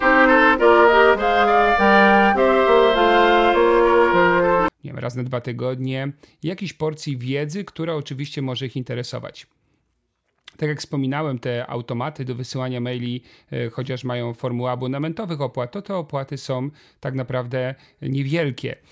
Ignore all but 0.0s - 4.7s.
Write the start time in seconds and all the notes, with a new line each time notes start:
0.00 C4 D#4 G4 C5
0.27 A4
0.58 A#3 F4 A#4 D5
0.86 G4 D#5
1.14 G#3 G#4 C5
1.20 F5
1.46 D5
1.77 G3 A#4 G5
2.33 C4 G4 C5 E5
2.67 A#3
2.94 A3 F4 F5
3.53 A#3 C#5
3.83 A#4
4.12 F3 C5
4.42 A4
4.57 D#4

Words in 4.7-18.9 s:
nie wiem, raz na dwa tygodnie, jakiejś porcji wiedzy, która oczywiście może ich interesować. Tak jak wspominałem, te automaty do wysyłania maili, e, chociaż mają formułę abonamentowych opłat, to te opłaty są tak naprawdę niewielkie.